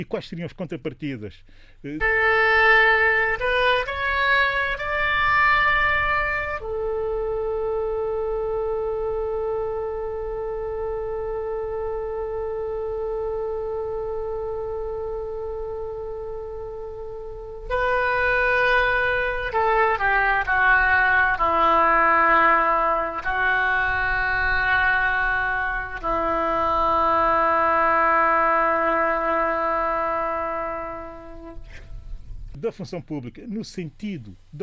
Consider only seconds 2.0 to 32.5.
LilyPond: \new Staff \with { instrumentName = "oboe" } { \time 4/4 \tempo 4 = 65 a'4. b'8 cis''4 d''4~ | d''4 a'2.~ | a'1~ | a'1~ |
a'4 b'2 a'8 g'8 | fis'4 e'2 fis'4~ | fis'2 e'2~ | e'1 | }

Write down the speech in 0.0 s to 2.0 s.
quais seriam as contrapartidas eh,